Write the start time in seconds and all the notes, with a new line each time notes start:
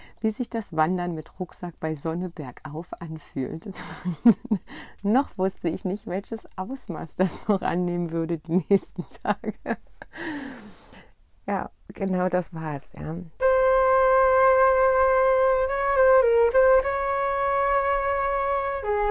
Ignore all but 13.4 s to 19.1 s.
13.40 C5
15.68 C#5
15.96 C5
16.21 A#4
16.53 C5
16.83 C#5
18.83 G#4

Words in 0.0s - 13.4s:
wie sich das Wandern mit Rucksack bei Sonne bergauf anfühlt. noch wusste ich nicht, welches Ausmaß das noch annehmen würde die nächsten Tage. ja, genau das war es, ja.